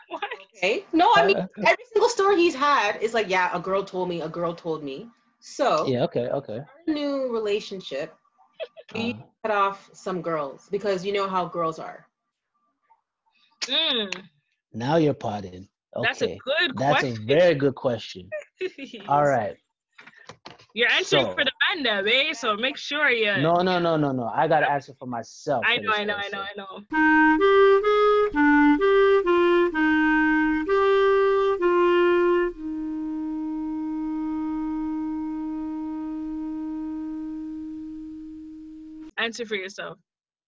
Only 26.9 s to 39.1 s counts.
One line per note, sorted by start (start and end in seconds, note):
26.92 27.39 D#4
27.39 27.81 G4
27.81 28.28 G#4
28.33 28.78 D4
28.78 29.24 G4
29.24 29.70 F4
29.71 30.65 D#4
30.65 31.58 G4
31.58 32.51 F4
32.51 39.07 D#4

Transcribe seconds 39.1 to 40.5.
Answer for yourself.